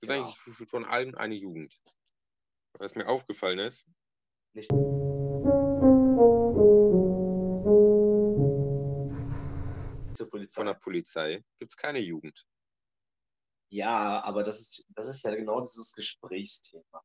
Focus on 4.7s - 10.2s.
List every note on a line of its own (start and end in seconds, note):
4.70 5.43 C#3
5.43 5.80 C#4
5.81 6.17 C4
6.17 6.54 A#3
6.57 6.90 G#3
6.90 7.64 F#3
7.64 8.37 G#3
8.37 9.11 C#3